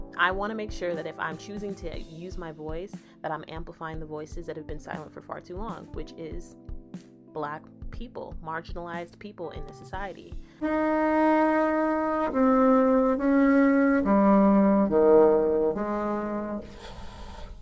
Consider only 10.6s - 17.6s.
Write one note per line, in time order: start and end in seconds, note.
10.60 12.31 D#4
12.32 13.17 C4
13.17 14.03 C#4
14.04 14.89 G3
14.89 15.74 D#3
15.74 16.60 G#3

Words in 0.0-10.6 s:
I want to make sure that if I'm choosing to use my voice, that I'm amplifying the voices that have been silent for far too long, which is black people, marginalized people in the society.